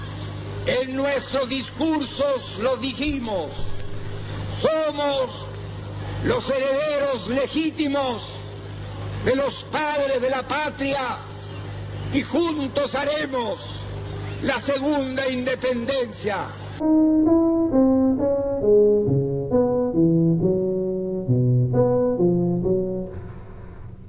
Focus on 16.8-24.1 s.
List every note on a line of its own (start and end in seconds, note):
16.80 17.25 D#4
17.25 17.70 E4
17.71 18.16 C4
18.18 18.61 C#4
18.61 19.06 G#3
19.07 19.50 C#3
19.50 19.93 B3
19.93 20.38 E3
20.41 21.27 F#3
21.27 21.72 B2
21.73 22.18 B3
22.18 22.62 F3
22.63 23.08 F#3